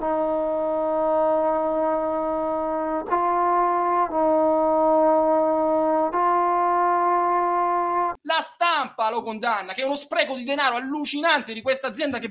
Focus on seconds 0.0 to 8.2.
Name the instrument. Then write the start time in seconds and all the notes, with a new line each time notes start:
trombone
0.00 D#4
3.09 F4
4.10 D#4
6.12 F4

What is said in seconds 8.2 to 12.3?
La stampa lo condanna, che è uno spreco di denaro allucinante di questa azienda che